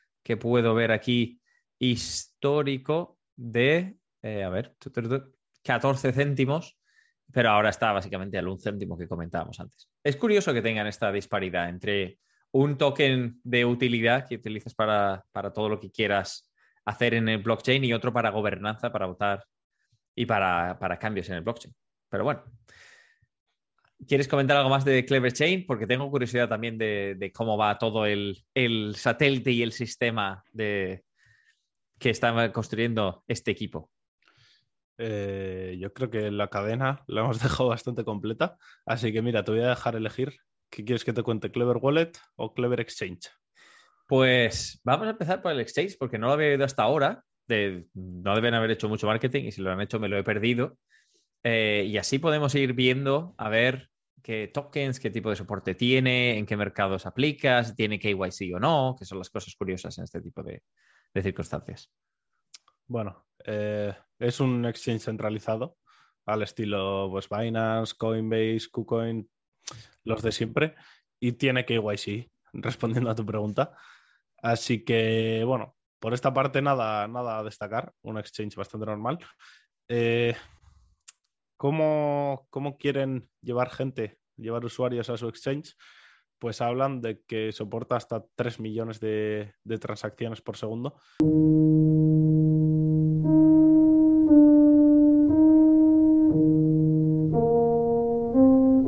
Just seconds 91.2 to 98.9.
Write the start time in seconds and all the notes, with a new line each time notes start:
91.20 D#3
93.24 D#4
94.26 D4
95.28 D#4
96.30 D#3
97.32 A#3
98.33 C4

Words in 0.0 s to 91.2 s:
que puedo ver aquí histórico de, eh, a ver, 14 céntimos pero ahora está básicamente al un céntimo que comentábamos antes. Es curioso que tengan esta disparidad entre un token de utilidad que utilizas para, todo lo que quieras hacer en el blockchain y otro para gobernanza, para votar y para, cambios en el blockchain. Pero bueno, ¿Quieres comentar algo más de Clever Chain? Porque tengo curiosidad también de, cómo va todo el, satélite y el sistema de, que está construyendo este equipo. Eh, yo creo que la cadena la hemos dejado bastante completa. Así que mira, te voy a dejar elegir qué quieres que te cuente, Clever Wallet o Clever Exchange. Pues vamos a empezar por el exchange, porque no lo había oído hasta ahora. no deben haber hecho mucho marketing y si lo han hecho me lo he perdido. Eh, y así podemos ir viendo a ver qué tokens, qué tipo de soporte tiene, en qué mercados aplica, si tiene KYC o no, que son las cosas curiosas en este tipo de, circunstancias. Bueno, eh, es un exchange centralizado al estilo pues, Binance, Coinbase, KuCoin, los de siempre, y tiene KYC, respondiendo a tu pregunta. Así que, bueno, por esta parte nada, nada a destacar, un exchange bastante normal. Eh, ¿cómo, quieren llevar gente, llevar usuarios a su exchange? Pues hablan de que soporta hasta 3 millones de, transacciones por segundo,